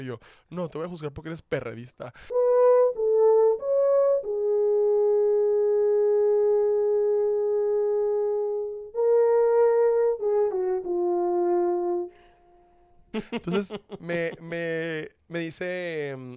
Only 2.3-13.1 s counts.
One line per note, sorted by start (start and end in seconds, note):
2.30 2.93 B4
2.95 3.58 A4
3.59 4.22 C#5
4.23 8.94 G#4
8.94 10.19 A#4
10.19 10.51 G#4
10.51 10.82 F#4
10.84 12.10 F4